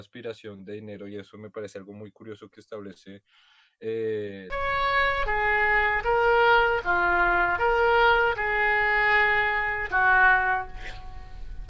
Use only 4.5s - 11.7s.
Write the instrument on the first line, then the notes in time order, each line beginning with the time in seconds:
oboe
4.50 C#5
5.26 G#4
6.04 A#4
6.84 F4
7.58 A#4
8.36 G#4
9.90 F#4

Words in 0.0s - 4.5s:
aspiración de dinero y eso me parece algo muy curioso que establece eh,